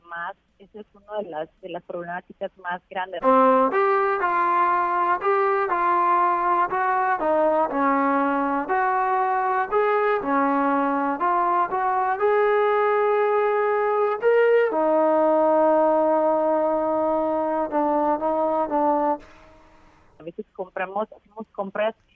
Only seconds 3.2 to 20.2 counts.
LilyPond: \new Staff \with { instrumentName = "trombone" } { \time 4/4 \tempo 4 = 120 c'4 g'4 f'2 | g'4 f'2 fis'4 | dis'4 cis'2 fis'4~ | fis'4 gis'4 cis'2 |
f'4 fis'4 gis'2~ | gis'2 ais'4 dis'4~ | dis'1~ | dis'4 d'4 dis'4 d'4 | }